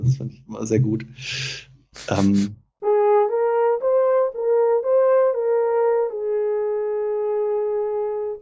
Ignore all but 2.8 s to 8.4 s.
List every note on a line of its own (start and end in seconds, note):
2.82 3.29 G#4
3.29 3.80 A#4
3.80 4.31 C5
4.34 4.83 A#4
4.83 5.34 C5
5.34 6.09 A#4
6.09 8.38 G#4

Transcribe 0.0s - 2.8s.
Das fand ich immer sehr gut. Ähm,